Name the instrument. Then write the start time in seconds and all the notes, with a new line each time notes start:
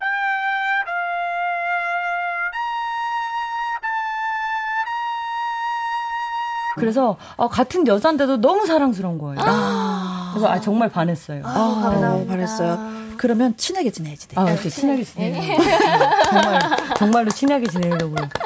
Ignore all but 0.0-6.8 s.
trumpet
0.00 G5
0.86 F5
2.52 A#5
3.82 A5
4.85 A#5